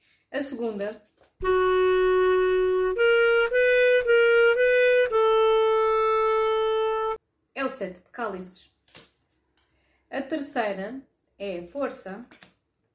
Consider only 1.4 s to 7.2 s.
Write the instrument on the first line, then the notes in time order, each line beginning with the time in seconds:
clarinet
1.42 F#4
2.96 A#4
3.51 B4
4.04 A#4
4.55 B4
5.10 A4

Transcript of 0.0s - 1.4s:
A segunda